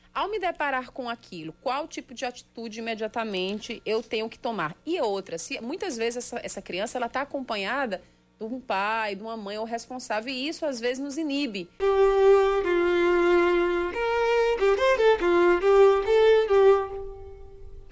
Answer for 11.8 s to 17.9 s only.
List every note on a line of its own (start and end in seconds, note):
11.80 12.64 G4
12.64 13.92 F4
13.94 14.58 A#4
14.59 14.77 G4
14.77 14.97 C5
14.97 15.18 A4
15.20 15.61 F4
15.61 16.03 G4
16.06 16.48 A4
16.48 16.90 G4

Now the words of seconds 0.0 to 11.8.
Ao me deparar com aquilo, qual tipo de atitude imediatamente eu tenho que tomar? E outra, se muitas vezes essa, essa criança ela está acompanhada de um pai, de uma mãe ou responsável, e isso às vezes nos inibe.